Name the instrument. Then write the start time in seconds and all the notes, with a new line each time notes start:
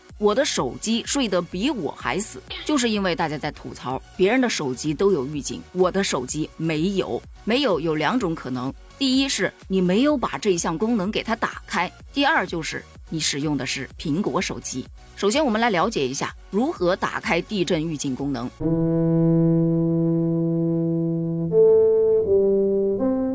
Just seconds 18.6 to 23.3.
tuba
18.60 E3
21.49 A3
22.25 G3
22.98 C4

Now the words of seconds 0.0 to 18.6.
我的手机睡得比我还死，就是因为大家在吐槽别人的手机都有预警，我的手机没有。没有有两种可能：第一是你没有把这一项功能给它打开；第二就是你使用的是苹果手机。首先，我们来了解一下如何打开地震预警功能。